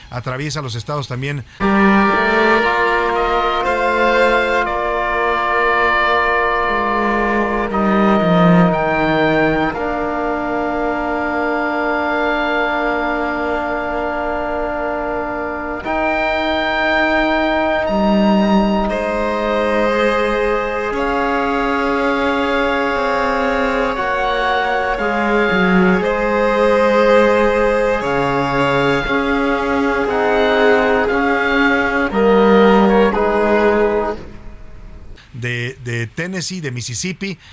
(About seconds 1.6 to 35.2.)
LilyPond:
<<
  \new Staff \with { instrumentName = "oboe" } { \time 4/4 \tempo 4 = 59 d''4. dis''8 f''4 d''4~ | d''2 dis''4 g''4 | f''1~ | f''2 g''2 |
ais''4 dis''2 f''4~ | f''2 fis''4 f''4 | dis''2 f''2 | fis''4 f''4 dis''8. cis''16 b'4 | }
  \new Staff \with { instrumentName = "violin" } { \time 4/4 ais'2 c''4 ais'4~ | ais'1~ | ais'1~ | ais'1~ |
ais'4 c''2 cis''4~ | cis''1 | c''2 cis''4 gis'4~ | gis'2 ais'4 gis'4 | }
  \new Staff \with { instrumentName = "trombone" } { \time 4/4 g'4 f'2.~ | f'2 dis'2 | d'1~ | d'2 dis'2~ |
dis'2 gis'2~ | gis'2 fis'4 gis'4~ | gis'2. cis'4 | dis'4 cis'4 ais4 dis'4 | }
  \new Staff \with { instrumentName = "cello" } { \time 4/4 g8 a8 ais4 a4 ais4~ | ais4 gis4 g8 f8 dis4 | ais1~ | ais2 dis'2 |
g4 gis2 cis'4~ | cis'4 c'4 ais4 gis8 fis8 | gis2 cis4 cis'4 | c'4 cis'4 g4 gis4 | }
>>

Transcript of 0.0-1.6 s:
Atraviesa los estados también